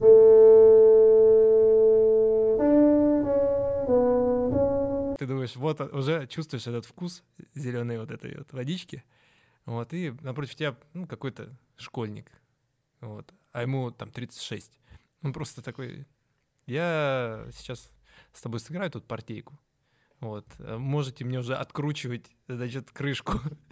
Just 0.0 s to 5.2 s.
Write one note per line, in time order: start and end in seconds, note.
0.00 2.58 A3
2.58 3.23 D4
3.23 3.87 C#4
3.87 4.51 B3
4.51 5.16 C#4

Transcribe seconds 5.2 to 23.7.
Ты думаешь, вот он- уже чувствуешь этот вкус зеленой вот этой вот водички. Вот, и напротив тебя, ну, какой-то школьник. Вот, а ему там 36. Он просто такой, я сейчас с тобой сыграю тут партийку. Вот, можете мне уже откручивать, значит, крышку,